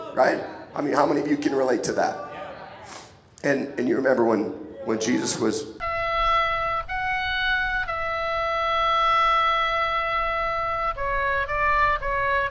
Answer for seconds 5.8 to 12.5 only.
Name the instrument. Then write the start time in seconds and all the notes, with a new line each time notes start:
oboe
5.80 E5
6.88 F#5
7.87 E5
10.96 C#5
11.47 D5
12.01 C#5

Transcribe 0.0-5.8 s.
right? I mean, how many of you can relate to that? And, and you remember when, when Jesus was